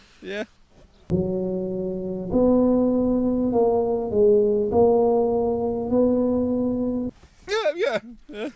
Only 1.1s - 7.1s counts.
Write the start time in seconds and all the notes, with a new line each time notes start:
1.10 F#3
2.32 B3
3.52 A#3
4.11 G#3
4.71 A#3
5.89 B3